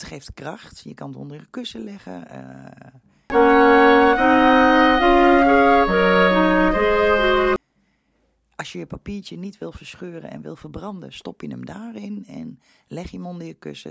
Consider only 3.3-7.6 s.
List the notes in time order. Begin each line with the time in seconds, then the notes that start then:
3.30 A#3 C#4 C#5 F#5
4.16 C4 D#4 D#5
4.98 C#4 F4 F5
5.44 G#4 C#5
5.86 F#3 A#4 D#5
6.30 D#4
6.72 G#3 G#4 C5
7.17 F#4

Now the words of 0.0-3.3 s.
geeft kracht. Je kan het onder je kussen leggen.